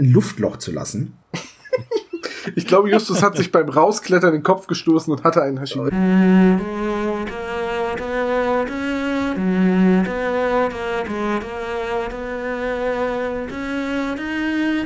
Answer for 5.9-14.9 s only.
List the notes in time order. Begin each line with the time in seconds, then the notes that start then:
5.90 F#3
6.58 G#3
7.29 A#3
7.98 B3
8.68 C#4
9.36 F#3
10.06 B3
10.71 A#3
11.07 G#3
11.41 A#3
12.10 B3
13.50 C#4
14.17 D#4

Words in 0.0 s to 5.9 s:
ein Luftloch zu lassen? Ich glaube, Justus hat sich beim Rausklettern den Kopf gestoßen und hatte einen Hashimoto.